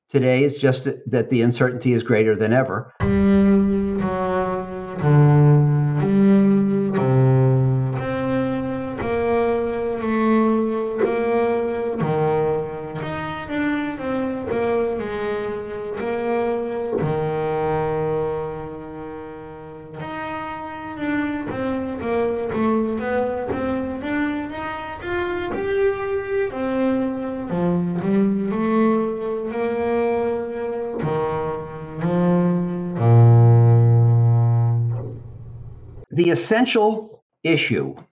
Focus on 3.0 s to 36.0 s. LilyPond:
\new Staff \with { instrumentName = "double bass" } { \time 4/4 \tempo 4 = 60 g4 fis4 d4 g4 | c4 c'4 ais4 a4 | ais4 dis4 dis'8 d'8 c'8 ais8 | gis4 ais4 dis2~ |
dis4 dis'4 d'8 c'8 ais8 a8 | b8 c'8 d'8 dis'8 f'8 g'4 c'8~ | c'8 f8 g8 a4 ais4. | dis4 f4 ais,2 | }